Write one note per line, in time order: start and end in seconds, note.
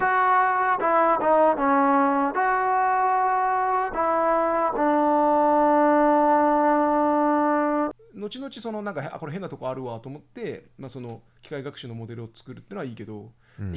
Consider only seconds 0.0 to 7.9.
0.00 0.79 F#4
0.80 1.19 E4
1.21 1.56 D#4
1.56 2.34 C#4
2.34 3.92 F#4
3.94 4.73 E4
4.75 7.91 D4